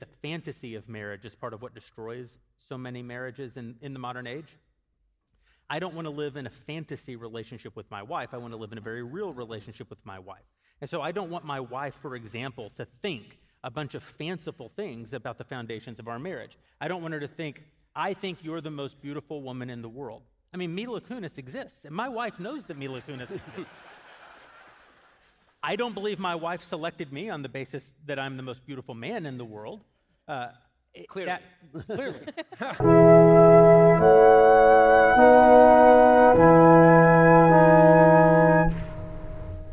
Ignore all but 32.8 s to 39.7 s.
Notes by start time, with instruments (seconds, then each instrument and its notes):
32.80 tuba E3, trombone E4, horn G#4, flute E5
33.98 tuba A3, horn C#5, flute F#5
35.15 tuba B3, trombone D#4, horn B4
36.34 tuba E3, trombone E4, flute G#5
37.50 trombone D#4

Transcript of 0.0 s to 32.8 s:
the fantasy of marriage is part of what destroys so many marriages in, in the modern age. I don't want to live in a fantasy relationship with my wife. I want to live in a very real relationship with my wife. And so I don't want my wife, for example, to think a bunch of fanciful things about the foundations of our marriage. I don't want her to think, I think you're the most beautiful woman in the world. I mean, Mila Kunis exists, and my wife knows that Mila Kunis exists. I don't believe my wife selected me on the basis that I'm the most beautiful man in the world. Uh, Clearly. that- clearly.